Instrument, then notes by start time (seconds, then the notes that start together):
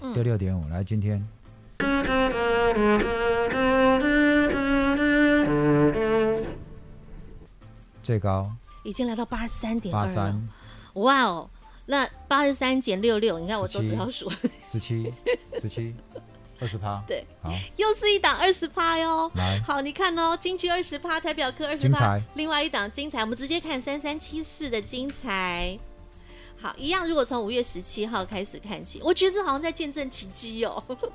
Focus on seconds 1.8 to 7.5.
cello
1.80 C#4
2.07 C4
2.31 A#3
2.75 G#3
3.02 A#3
3.52 C4
4.00 D4
4.52 C#4
4.97 D4
5.46 D3
5.93 A3